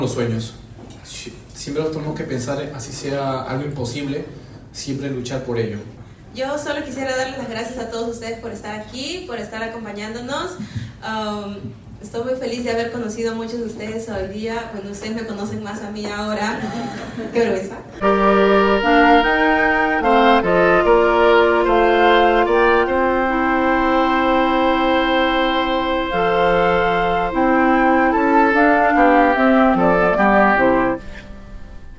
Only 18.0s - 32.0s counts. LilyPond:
<<
  \new Staff \with { instrumentName = "flute" } { \time 4/4 \tempo 4 = 148 d''2 f''4 g''4~ | g''4 f''4 dis''4 d''4~ | d''4 f''2 g''4~ | g''1~ |
g''1 | f''2. g''4~ | g''4 a''4 f''2 | e''4 d''2 c''4 | }
  \new Staff \with { instrumentName = "oboe" } { \time 4/4 ais'1~ | ais'4 c''4 a'4 ais'4~ | ais'4 c''2 d''4 | c''1~ |
c''1~ | c''1~ | c''4 a'2 g'4~ | g'4 a'4 g'2 | }
  \new Staff \with { instrumentName = "clarinet" } { \time 4/4 g'2 d'4 dis'4~ | dis'4 c'4 f'2~ | f'1~ | f'4 e'2.~ |
e'1 | a'2. e'4~ | e'2 d'2 | c'4. b16 a16 b4 e'4 | }
  \new Staff \with { instrumentName = "bassoon" } { \time 4/4 g2 ais4 dis'4~ | dis'4 a4 f4 ais4~ | ais4 a2 ais4 | c'1~ |
c'1 | f2. c'4~ | c'4 cis'4 d'4 b4 | c'4 f4 g4 c4 | }
>>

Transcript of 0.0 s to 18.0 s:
los sueños. Siempre tenemos que pensar, así sea algo imposible, siempre luchar por ello. Yo solo quisiera darles las gracias a todos ustedes por estar aquí, por estar acompañándonos. Um, Estoy muy feliz de haber conocido a muchos de ustedes hoy día. Bueno, ustedes me conocen más a mí ahora. Qué vergüenza.